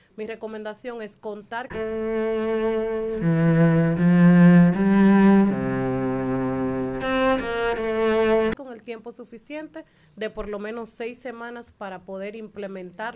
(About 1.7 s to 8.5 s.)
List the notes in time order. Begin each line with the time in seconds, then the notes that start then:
1.73 A3
3.21 E3
3.97 F3
4.74 G3
5.50 C3
7.01 C4
7.39 A#3
7.76 A3